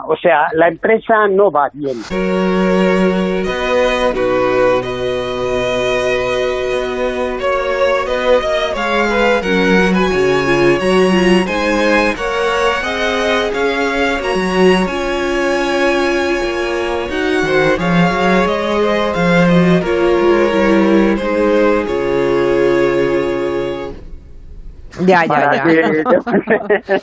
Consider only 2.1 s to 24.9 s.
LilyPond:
<<
  \new Staff \with { instrumentName = "violin" } { \time 4/4 \tempo 4 = 88 cis''2 dis''4 b'4 | dis''2.~ dis''8. cis''16~ | cis''8. dis''4 f''4 fis''8. gis''8~ | gis''8. ais''4 gis''4 fis''4~ fis''16~ |
fis''8. f''4 ais''4 gis''4~ gis''16~ | gis''2 fis''4 f''4 | dis''4 f''8 dis''8 cis''2 | c''4 cis''2. | }
  \new Staff \with { instrumentName = "violin" } { \time 4/4 ais'2 b'4 fis'4 | b'2.~ b'8. cis''16~ | cis''8. b'8 dis''8 cis''8 b'8 ais'8. b'16 cis''16~ | cis''4.~ cis''16 c''4 cis''4 dis''16~ |
dis''8. cis''2.~ cis''16~ | cis''2~ cis''8 c''8 cis''4~ | cis''8 c''4. ais'2 | gis'1 | }
  \new Staff \with { instrumentName = "viola" } { \time 4/4 fis'2. dis'4 | fis'1~ | fis'4.~ fis'16 gis'4 cis'8 fis'8.~ | fis'16 f'8 fis'8 f'8 dis'4 ais'4 gis'16~ |
gis'4.~ gis'16 fis'4 f'4~ f'16~ | f'2 fis'4 gis'4~ | gis'4. fis'8 f'4 e'4 | dis'4 f'2. | }
  \new Staff \with { instrumentName = "cello" } { \time 4/4 fis2 b4 b,4~ | b,2~ b,8. b4 ais16~ | ais8. b8 ais8 gis4 fis4 cis16~ | cis8. fis4 gis4 ais4 c'16~ |
c'8. cis'4 ais16 fis8. cis'4~ cis'16~ | cis'4 ais4 dis'8 dis8 f8 fis8 | gis4 f4 ais8 gis8 g4 | gis4 cis2. | }
>>